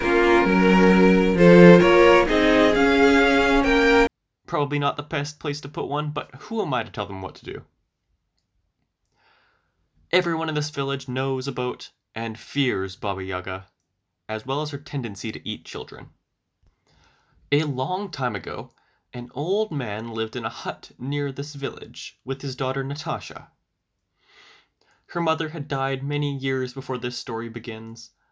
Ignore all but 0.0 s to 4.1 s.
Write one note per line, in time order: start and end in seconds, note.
0.00 0.45 A#3
0.00 1.37 C#4
0.00 0.46 F4
0.00 1.37 A#4
0.45 1.34 F#3
0.45 1.37 A#4
1.34 1.80 F3
1.34 2.26 F4
1.34 1.79 A4
1.34 1.80 C5
1.79 2.27 A#3
1.79 2.25 A#4
1.79 2.26 C#5
2.26 2.74 C4
2.26 2.72 D#4
2.26 3.63 G#4
2.26 2.74 D#5
2.74 3.64 C#4
2.74 4.07 C#4
2.74 3.63 F5
3.63 4.07 A#3
3.63 4.07 A#4
3.63 4.07 G5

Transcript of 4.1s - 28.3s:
Probably not the best place to put one, but who am I to tell them what to do? Everyone in this village knows about and fears Baba Yaga, as well as her tendency to eat children. A long time ago, an old man lived in a hut near this village with his daughter Natasha. Her mother had died many years before this story begins,